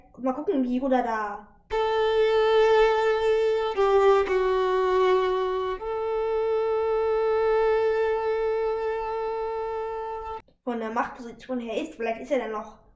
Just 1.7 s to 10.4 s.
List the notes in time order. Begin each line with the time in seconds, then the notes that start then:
1.71 A4
3.75 G4
4.28 F#4
5.78 A4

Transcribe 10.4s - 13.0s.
von der Machtposition her ist. Vielleicht ist er dann noch